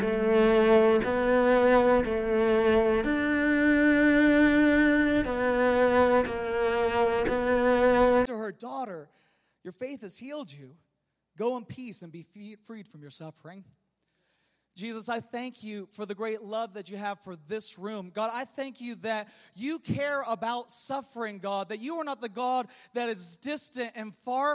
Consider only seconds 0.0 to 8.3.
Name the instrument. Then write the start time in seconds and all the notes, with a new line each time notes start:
cello
0.00 A3
1.04 B3
2.04 A3
3.04 D4
5.25 B3
6.25 A#3
7.28 B3